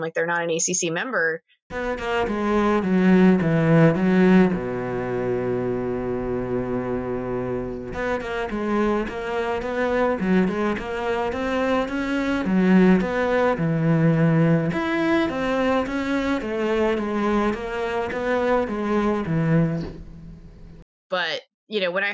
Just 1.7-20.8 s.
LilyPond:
\new Staff \with { instrumentName = "cello" } { \time 4/4 \tempo 4 = 106 b8 ais8 gis4 fis4 e4 | fis4 b,2.~ | b,2. b8 ais8 | gis4 ais4 b4 fis8 gis8 |
ais4 c'4 cis'4 fis4 | b4 e2 e'4 | c'4 cis'4 a4 gis4 | ais4 b4 gis4 e4 | }